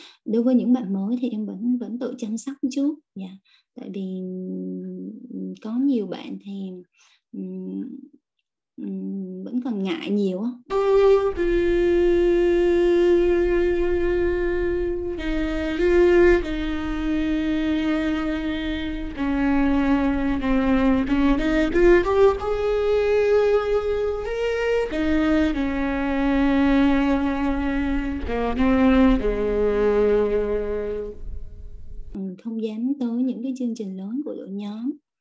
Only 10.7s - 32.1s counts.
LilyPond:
\new Staff \with { instrumentName = "viola" } { \time 4/4 \tempo 4 = 94 g'4 f'2.~ | f'2. dis'4 | f'4 dis'2.~ | dis'4~ dis'16 cis'2 c'8.~ |
c'16 cis'8 dis'8 f'8 g'8 gis'4.~ gis'16~ | gis'4~ gis'16 ais'4 dis'4 cis'8.~ | cis'2.~ cis'8 ais8 | c'4 gis2. | }